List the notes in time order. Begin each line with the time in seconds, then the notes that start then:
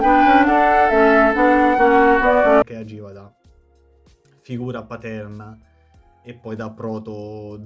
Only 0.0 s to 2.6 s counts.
0.00 B3 D4 B4 G5
0.25 C#4
0.45 D4 A4 F#5
0.88 A3 C#4 E5
1.33 B3 D4 F#5
1.77 A#3 C#4 F#4
2.20 B3 D5
2.42 A3 C#4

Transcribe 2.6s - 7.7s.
che agiva da figura paterna e poi da proto